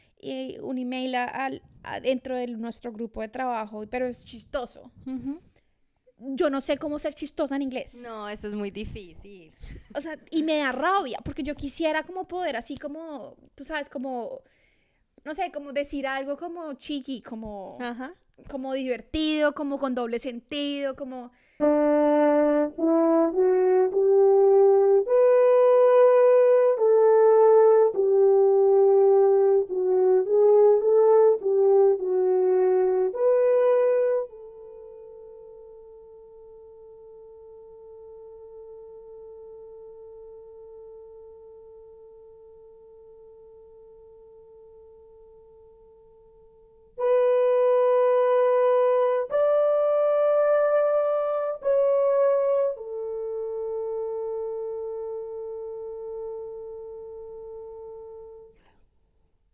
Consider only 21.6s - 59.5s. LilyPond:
\new Staff \with { instrumentName = "horn" } { \time 4/4 \tempo 4 = 52 d'4 e'8 fis'8 g'4 b'4~ | b'8 a'4 g'4. fis'8 gis'8 | a'8 g'8 fis'4 b'4 a'4~ | a'1~ |
a'1~ | a'2 b'2 | d''2 cis''4 a'4~ | a'1 | }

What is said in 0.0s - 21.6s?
y un email al dentro de nuestro grupo de trabajo, pero es chistoso. Yo no sé cómo ser chistosa en inglés. No, eso es muy difícil. O sea, y me da rabia, porque yo quisiera como poder, así como, tú sabes, como, no sé, como decir algo como chiqui, como, como divertido, como con doble sentido, como